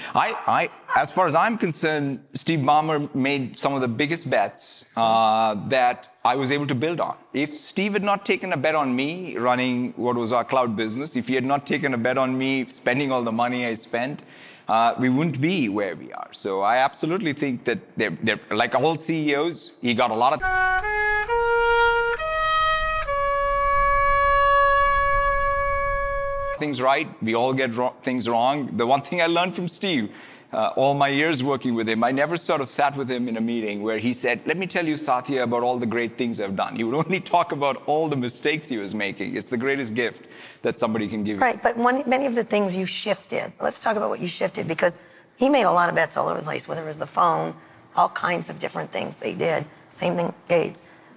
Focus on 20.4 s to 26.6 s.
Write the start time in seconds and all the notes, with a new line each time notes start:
20.40 F#4
20.82 G#4
21.28 A#4
22.18 D#5
23.05 C#5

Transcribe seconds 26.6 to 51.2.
things right. We all get ro- things wrong. The one thing I learned from Steve, uh, all my years working with him, I never sort of sat with him in a meeting where he said, let me tell you, Satya, about all the great things I've done. He would only talk about all the mistakes he was making. It's the greatest gift that somebody can give right, you. Right, but one, many of the things you shifted, let's talk about what you shifted because he made a lot of bets all over the place, whether it was the phone, all kinds of different things they did. Same thing, Gates.